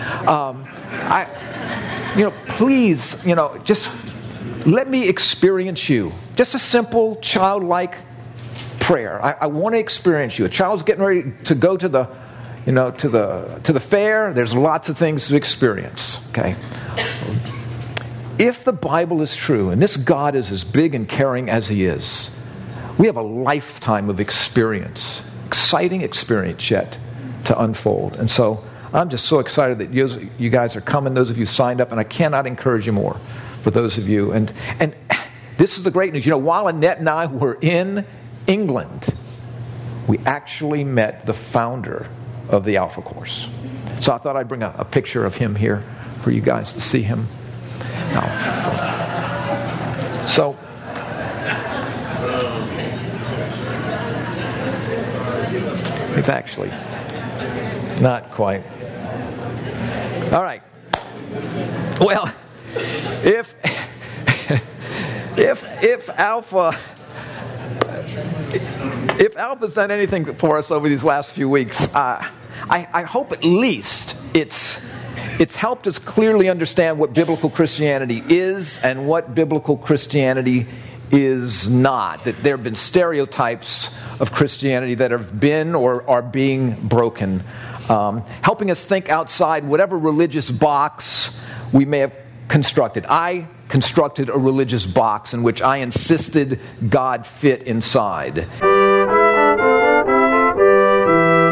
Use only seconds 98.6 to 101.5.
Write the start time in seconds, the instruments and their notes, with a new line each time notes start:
98.60 tuba G3, trombone G4, horn B4, trumpet D5
99.08 tuba G#3, trombone E4, trumpet E5
99.35 trombone D4
99.55 tuba A3, trombone C4, horn A4, trumpet F5
99.80 tuba B3, trombone D4
100.03 tuba C4, trombone E4, horn G4, trumpet E5
100.31 trombone F4, horn A4
100.54 tuba G3, trombone G4, horn B4, trumpet D5
101.05 tuba E3, trumpet E5